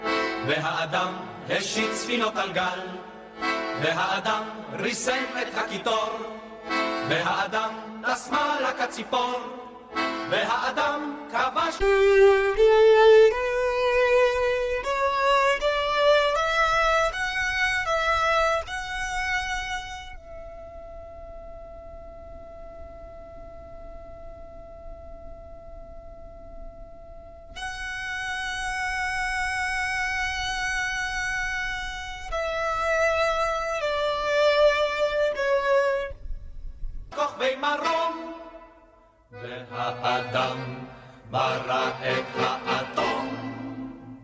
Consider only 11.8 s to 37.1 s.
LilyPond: \new Staff \with { instrumentName = "violin" } { \time 4/4 \tempo 4 = 79 g'4 a'4 b'2 | cis''4 d''4 e''4 fis''4 | e''4 fis''2 e''4~ | e''1~ |
e''1~ | e''8. fis''2.~ fis''16~ | fis''2. e''4~ | e''4 d''2 cis''4 | }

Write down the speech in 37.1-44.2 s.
כוכבי מרום, והאדם ברא את האטום.